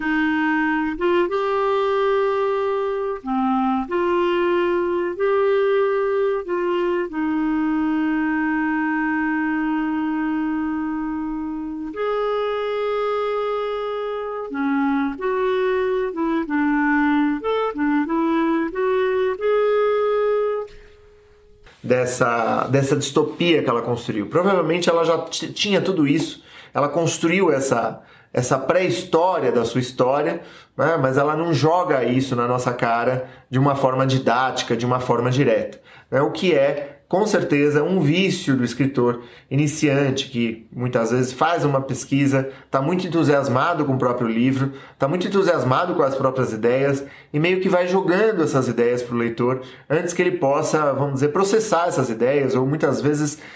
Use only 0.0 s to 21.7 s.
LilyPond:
\new Staff \with { instrumentName = "clarinet" } { \time 4/4 \tempo 4 = 93 dis'4. f'8 g'2~ | g'4 c'4 f'2 | g'2 f'4 dis'4~ | dis'1~ |
dis'2~ dis'8 gis'4.~ | gis'2~ gis'8 cis'4 fis'8~ | fis'4 e'8 d'4. a'8 d'8 | e'4 fis'4 gis'2 | }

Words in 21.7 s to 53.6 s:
dessa, dessa distopia que ela construiu. Provavelmente ela já tinha tudo isso, ela construiu essa, essa pré-história da sua história, né? mas ela não joga isso na nossa cara de uma forma didática, de uma forma direta. Né? O que é com certeza, um vício do escritor iniciante que muitas vezes faz uma pesquisa, está muito entusiasmado com o próprio livro, está muito entusiasmado com as próprias ideias e meio que vai jogando essas ideias para o leitor antes que ele possa, vamos dizer, processar essas ideias ou muitas vezes